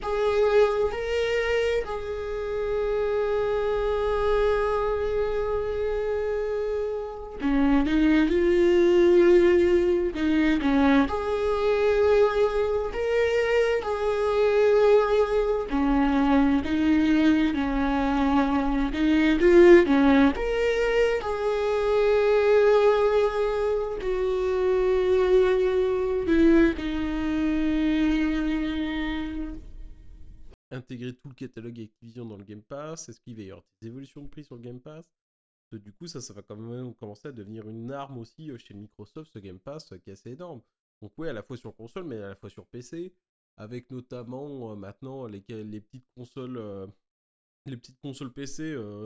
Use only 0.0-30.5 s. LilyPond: \new Staff \with { instrumentName = "viola" } { \time 4/4 \tempo 4 = 65 gis'4 ais'4 gis'2~ | gis'1 | cis'8 dis'8 f'2 dis'8 cis'8 | gis'2 ais'4 gis'4~ |
gis'4 cis'4 dis'4 cis'4~ | cis'8 dis'8 f'8 cis'8 ais'4 gis'4~ | gis'2 fis'2~ | fis'8 e'8 dis'2. | }